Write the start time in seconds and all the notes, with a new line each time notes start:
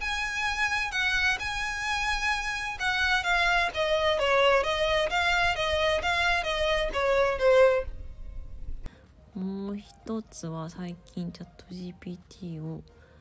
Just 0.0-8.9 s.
0.00 G#5
0.91 F#5
1.39 G#5
2.79 F#5
3.23 F5
3.74 D#5
4.19 C#5
4.63 D#5
5.09 F5
5.55 D#5
6.02 F5
6.43 D#5
6.93 C#5
7.38 C5